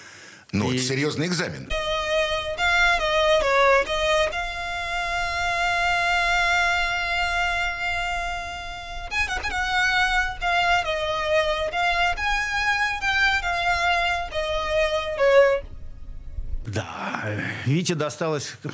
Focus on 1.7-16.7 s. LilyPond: \new Staff \with { instrumentName = "violin" } { \time 4/4 \tempo 4 = 138 dis''2 f''4 dis''4 | cis''4 dis''4 f''2~ | f''1~ | f''1~ |
f''4 gis''8 fis''16 gis''16 fis''2 | f''4 dis''2 f''4 | gis''2 g''4 f''4~ | f''4 dis''2 cis''4 | }